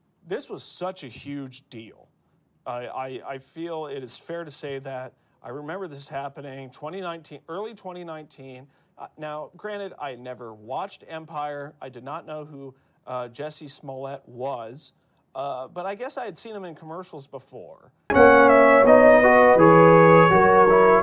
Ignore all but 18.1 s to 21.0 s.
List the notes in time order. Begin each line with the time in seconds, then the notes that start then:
18.10 A#3 C#4 C#5 F#5
18.48 E5
18.84 B3 D#4 D#5
19.19 F#4 B4
19.55 E3 G#4 C#5
20.30 F#3 F#4 A#4
20.69 E4